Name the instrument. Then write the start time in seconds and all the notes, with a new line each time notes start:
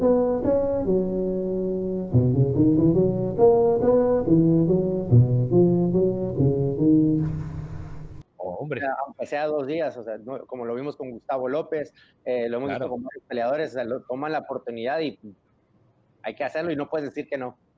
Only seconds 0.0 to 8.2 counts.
tuba
0.00 B3
0.44 C#4
0.85 F#3
2.12 B2
2.33 C#3
2.55 D#3
2.77 E3
2.93 F#3
3.38 A#3
3.81 B3
4.27 E3
4.67 F#3
5.10 B2
5.51 F3
5.92 F#3
6.38 C#3
6.77 D#3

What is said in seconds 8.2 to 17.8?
Oh, hombre. aunque sea dos días, o sea, como lo vimos con Gustavo López, eh, lo hemos visto con varios peleadores, toman la oportunidad y hay que hacerlo y no puedes decir que no,